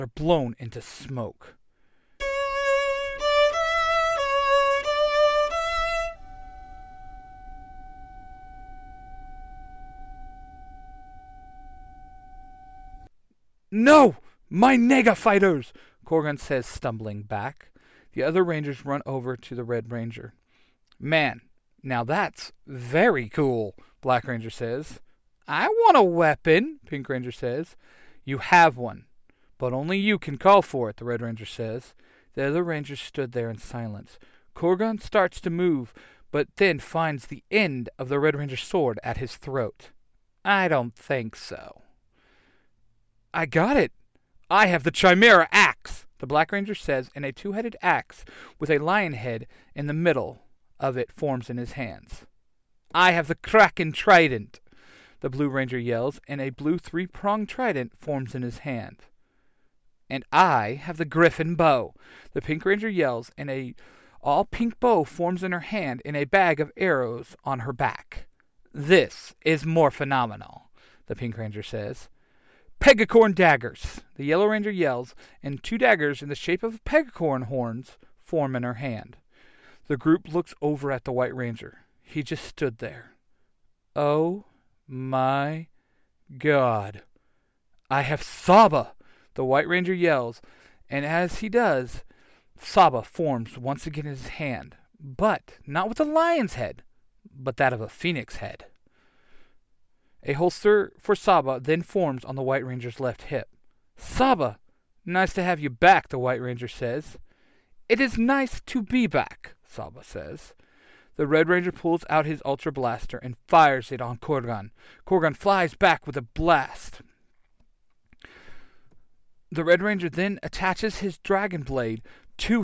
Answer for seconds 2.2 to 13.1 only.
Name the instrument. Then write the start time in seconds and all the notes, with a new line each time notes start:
violin
2.20 C#5
3.19 D5
3.52 E5
4.17 C#5
4.84 D5
5.50 E5
6.15 F#5